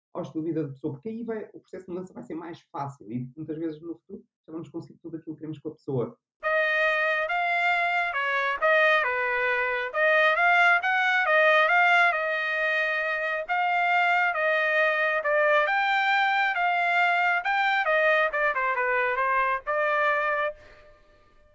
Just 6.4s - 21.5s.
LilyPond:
\new Staff \with { instrumentName = "trumpet" } { \time 4/4 \tempo 4 = 136 dis''2 f''2 | cis''4 dis''4 b'2 | dis''4 f''4 fis''4 dis''4 | f''4 dis''2. |
f''2 dis''2 | d''4 g''2 f''4~ | f''4 g''4 dis''4 d''8 c''8 | b'4 c''4 d''2 | }